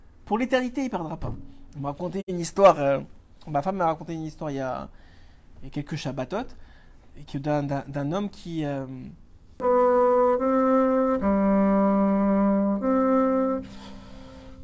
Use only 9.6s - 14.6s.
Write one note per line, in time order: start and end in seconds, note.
9.60 10.38 B3
10.38 11.19 C4
11.20 12.79 G3
12.79 13.60 C4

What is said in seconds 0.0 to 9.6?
Pour l'éternité, il perdra pas. On m'a raconté une histoire, euh, ma femme m'a raconté une histoire il y a, il y a quelques Shabbatot, d'un homme qui. Euh,